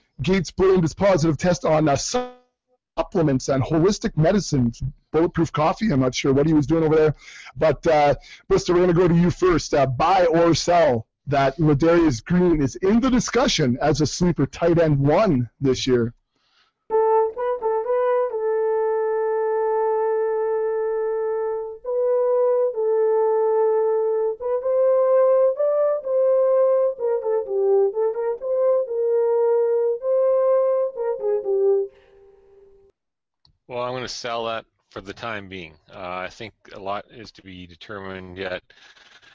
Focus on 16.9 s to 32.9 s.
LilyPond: \new Staff \with { instrumentName = "horn" } { \time 4/4 \tempo 4 = 128 a'4 b'8 a'8 b'4 a'4~ | a'1~ | a'2~ a'8 b'4.~ | b'8 a'2.~ a'8 |
b'8 c''2 d''4 c''8~ | c''4. ais'8 a'8 g'4 a'8 | ais'8 c''4 ais'2~ ais'8 | c''2 ais'8 gis'8 g'4 | }